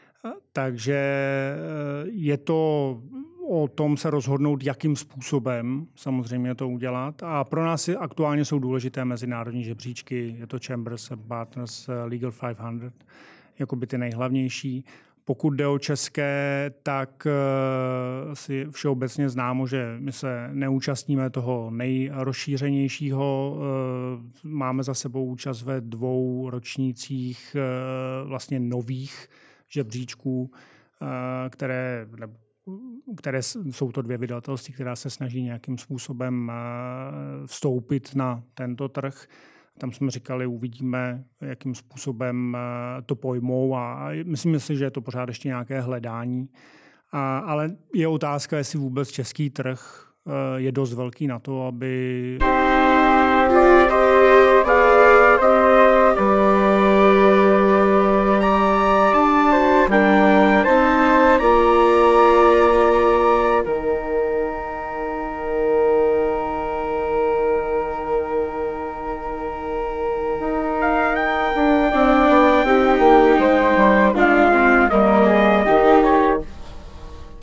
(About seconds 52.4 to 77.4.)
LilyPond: <<
  \new Staff \with { instrumentName = "trumpet" } { \time 4/4 \tempo 4 = 80 c''4. d''8 dis''4 f''4 | dis''4 d''2. | ais''4 a''4 g''4 a''4 | ais''2. g''4~ |
g''1~ | g''1~ | g''8 f''8 g''2.~ | g''4 f''4 dis''4. cis''8 | }
  \new Staff \with { instrumentName = "flute" } { \time 4/4 g'2 c''4 d''4 | c''4 b'2. | d''4. c''8 ais'4 c''4 | d''2. ais'4~ |
ais'1~ | ais'1~ | ais'2 d''4 g'4 | c''4 f'4 ais'8 gis'8 g'4 | }
  \new Staff \with { instrumentName = "viola" } { \time 4/4 dis'4. f'8 g'4 gis'4 | g'1~ | g'4. fis'8 d'4 dis'4 | f'2. dis'4~ |
dis'1~ | dis'1~ | dis'2 d'4 dis'4~ | dis'4 d'8 c'8 ais4 dis'4 | }
  \new Staff \with { instrumentName = "bassoon" } { \time 4/4 c'2. b4 | c'4 g2.~ | g4 d'4 g4 c'4 | ais2. dis4~ |
dis1~ | dis1 | dis'4. d'8 c'8 b8 c'8 ais8 | gis8 g8 gis4 g4 dis4 | }
>>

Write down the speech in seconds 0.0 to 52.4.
Takže eh, je to o tom se rozhodnout, jakým způsobem samozřejmě to udělat. A pro nás aktuálně jsou důležité mezinárodní žebříčky, je to Chambers Partners Legal 500, jako by ty nejhlavnější. Pokud jde o české, tak eh, si všeobecně známo, že my se neúčastníme toho nejrozšířenějšího. Eh, máme za sebou účast ve dvou ročnících eh, vlastně nových žebříčků, které, které jsou to dvě vydavatelství, která se snaží nějakým způsobem vstoupit na tento trh. Tam jsme říkali, uvidíme, jakým způsobem eh, to pojmou a myslím si, že je to pořád ještě nějaké hledání. A, ale je otázka, jestli vůbec český trh eh, je dost velký na to, aby